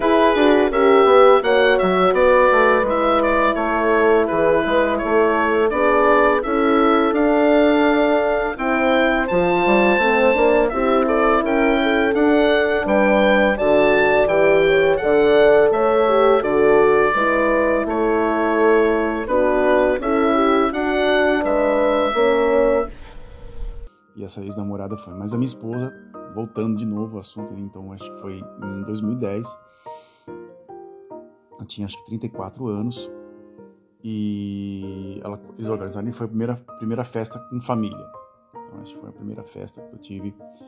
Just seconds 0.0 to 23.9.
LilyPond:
<<
  \new Staff \with { instrumentName = "oboe" } { \time 4/4 \tempo 4 = 84 b'4 e''4 fis''8 e''8 d''4 | e''8 d''8 cis''4 b'4 cis''4 | d''4 e''4 f''2 | g''4 a''2 e''8 d''8 |
g''4 fis''4 g''4 a''4 | g''4 fis''4 e''4 d''4~ | d''4 cis''2 b'4 | e''4 fis''4 e''2 | }
  \new Staff \with { instrumentName = "horn" } { \time 4/4 gis'4 ais'8 b'8 cis''4 b'4~ | b'4 a'4 gis'8 b'8 a'4 | gis'4 a'2. | c''2. g'8 a'8 |
ais'8 a'4. b'4 d''4~ | d''8 cis''8 d''4 cis''4 a'4 | b'4 a'2 fis'4 | a'8 g'8 fis'4 b'4 cis''4 | }
  \new Staff \with { instrumentName = "horn" } { \time 4/4 e'8 fis'8 g'4 fis'2 | e'1 | d'4 e'4 d'2 | e'4 f'4 c'8 d'8 e'4~ |
e'4 d'2 fis'4 | g'4 a'4. g'8 fis'4 | e'2. d'4 | e'4 d'2 cis'4 | }
  \new Staff \with { instrumentName = "bassoon" } { \time 4/4 e'8 d'8 cis'8 b8 ais8 fis8 b8 a8 | gis4 a4 e8 gis8 a4 | b4 cis'4 d'2 | c'4 f8 g8 a8 ais8 c'4 |
cis'4 d'4 g4 d4 | e4 d4 a4 d4 | gis4 a2 b4 | cis'4 d'4 gis4 ais4 | }
>>